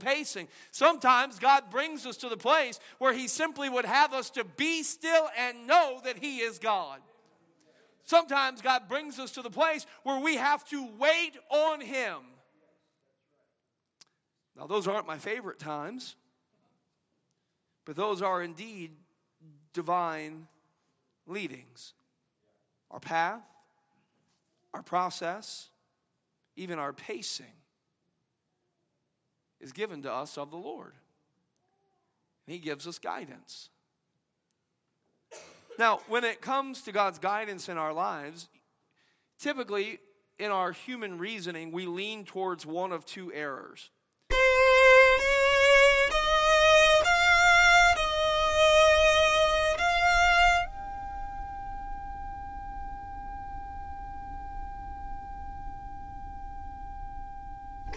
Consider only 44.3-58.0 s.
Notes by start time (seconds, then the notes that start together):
44.31 C5
45.19 C#5
46.11 D#5
47.04 F5
47.95 D#5
49.78 F5
50.65 G5